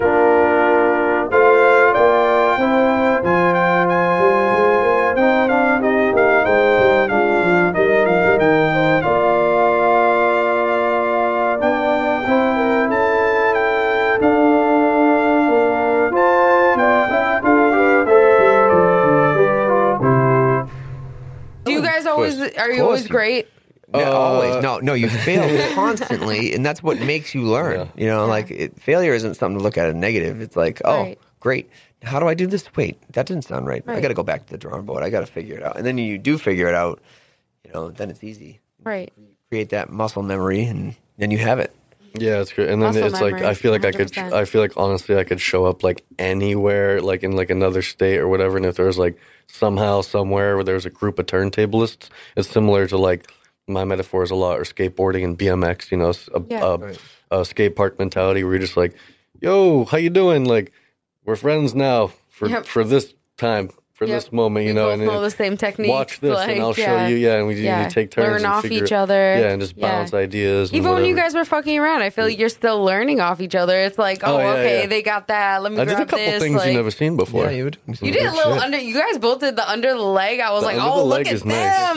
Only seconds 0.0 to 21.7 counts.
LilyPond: <<
  \new Staff \with { instrumentName = "trumpet" } { \time 4/4 \tempo 4 = 93 ais'2 f''4 g''4~ | g''4 gis''8 g''8 gis''2 | g''8 f''8 dis''8 f''8 g''4 f''4 | dis''8 f''8 g''4 f''2~ |
f''2 g''2 | a''4 g''4 f''2~ | f''4 a''4 g''4 f''4 | e''4 d''2 c''4 | }
  \new Staff \with { instrumentName = "horn" } { \time 4/4 f'2 c''4 d''4 | c''1~ | c''4 g'4 c''4 f'4 | ais'4. c''8 d''2~ |
d''2. c''8 ais'8 | a'1 | ais'4 c''4 d''8 e''8 a'8 b'8 | c''2 b'4 g'4 | }
  \new Staff \with { instrumentName = "trombone" } { \time 4/4 d'2 f'2 | e'4 f'2. | dis'8 d'8 dis'2 d'4 | dis'2 f'2~ |
f'2 d'4 e'4~ | e'2 d'2~ | d'4 f'4. e'8 f'8 g'8 | a'2 g'8 f'8 e'4 | }
  \new Staff \with { instrumentName = "tuba" } { \time 4/4 ais2 a4 ais4 | c'4 f4. g8 gis8 ais8 | c'4. ais8 gis8 g8 gis8 f8 | g8 f16 g16 dis4 ais2~ |
ais2 b4 c'4 | cis'2 d'2 | ais4 f'4 b8 cis'8 d'4 | a8 g8 f8 d8 g4 c4 | }
>>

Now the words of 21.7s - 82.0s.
Do you guys always are you always you- great? No, Uh, always. No, no, you fail constantly, and that's what makes you learn. Yeah. You know, like it, failure isn't something to look at as negative. It's like, oh, Right. great. How do I do this? Wait, that didn't sound right. I got to go back to the drawing board. I got to figure it out. And then you do figure it out. You know, then it's easy. Right. Create that muscle memory, and then you have it. Yeah, it's great. And then Muscle it's like memory, I feel like I could 100%. I feel like honestly I could show up like anywhere, like in like another state or whatever. And if there was like somehow somewhere where there's a group of turntablists, it's similar to like my metaphor is a lot or skateboarding and BMX. You know, s- a, Yeah. a, a skate park mentality where you're just like, "Yo, how you doing? Like, we're friends now for Yep. for this time." For Yep. this moment, you We know, both and know the same techniques. Watch this, like, and I'll yeah. show you. Yeah, and we Yeah. you take turns Learn and off figure each other. Yeah, and just Yeah. bounce ideas. and Even when you guys were fucking around, I feel like you're still learning off each other. It's like, oh, Oh, yeah, okay, yeah. they got that. Let me I did a couple this. things like, you never seen before. Yeah, you would. You did a little under. You guys both did the under the leg. I was The like, oh, look at is nice.